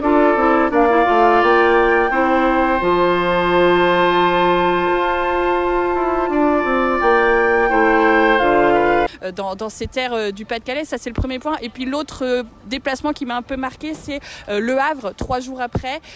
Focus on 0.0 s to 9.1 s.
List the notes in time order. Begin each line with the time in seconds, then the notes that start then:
0.00 D4 F4 A4 D5
0.35 C4 E4
0.69 A#3 D4 D5 F5
0.89 E4
1.04 A3 F4
1.42 A#3 G5
2.10 C4 E4 C5
2.79 F3 F4 A5
4.91 F4
5.95 E4
6.29 D4 D5
6.64 C4
7.00 A#3 G5
7.68 A3 E4 C5
8.38 D3 F4 F5
8.73 B4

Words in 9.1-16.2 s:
dans, dans ces terres du Pas-de-Calais. Ça c'est le premier point. Et puis l'autre déplacement qui m'a un peu marqué, c'est Le Havre. Trois jours après,